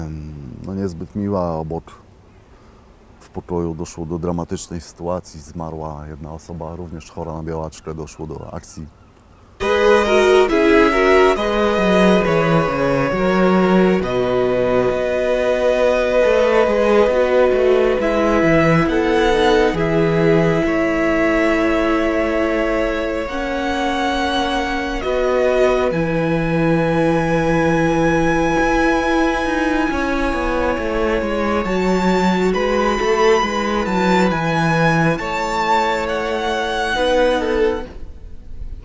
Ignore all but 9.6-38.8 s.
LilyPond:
<<
  \new Staff \with { instrumentName = "violin" } { \time 4/4 \tempo 4 = 68 dis''4 e''4 dis''4 cis''4~ | cis''4 dis''2.~ | dis''4. e''4 fis''4 e''8~ | e''2.~ e''8 fis''8~ |
fis''4. dis''4 gis''4.~ | gis''1~ | gis''4 a''4 b''4. a''8 | gis''4 a''4 fis''2 | }
  \new Staff \with { instrumentName = "violin" } { \time 4/4 b'8 ais'8 gis'8 ais'8 b'2 | ais'4 b'2.~ | b'2~ b'8 a'4 gis'8~ | gis'8 cis''2.~ cis''8~ |
cis''4. b'2~ b'8~ | b'2. cis''4~ | cis''2 b'8 a'8 b'4~ | b'4 cis''2 b'8 a'8 | }
  \new Staff \with { instrumentName = "viola" } { \time 4/4 gis'8 fis'8 e'8 fis'8 gis'2 | fis'2.~ fis'8 a'8 | gis'8 fis'4 e'4. dis'8 e'8~ | e'2.~ e'8 cis'8~ |
cis'4. fis'4 e'4.~ | e'1~ | e'4 fis'2 e'4~ | e'2. dis'4 | }
  \new Staff \with { instrumentName = "cello" } { \time 4/4 gis4 cis'4 gis8 fis8 e8 cis8 | fis4 b,4 b4. a8 | gis8 b8 a8 gis8 e8 b4 e8~ | e8 a2. ais8~ |
ais4. b4 e4.~ | e4. e'4 dis'8 cis'8 b8 | a8 gis8 fis4 gis8 a8 gis8 fis8 | e4 a2 b4 | }
>>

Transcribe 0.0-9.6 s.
no niezbyt miła. Obok w pokoju doszło do dramatycznej sytuacji. Zmarła jedna osoba, również chora na białaczkę. Doszło do akcji